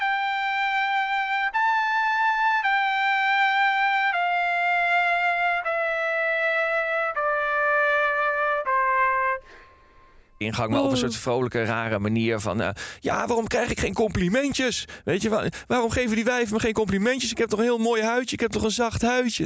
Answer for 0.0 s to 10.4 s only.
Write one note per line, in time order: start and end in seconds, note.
0.00 1.50 G5
1.53 2.63 A5
2.63 4.12 G5
4.12 5.62 F5
5.64 7.14 E5
7.15 8.65 D5
8.66 9.41 C5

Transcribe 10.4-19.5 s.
ingang, maar op een Oh. soort vrolijke, rare manier van, eh, ja, waarom krijg ik geen complimentjes? Weet je, waar- waarom geven die wijven me geen complimentjes? Ik heb toch een heel mooi huidje, ik heb toch een zacht huidje?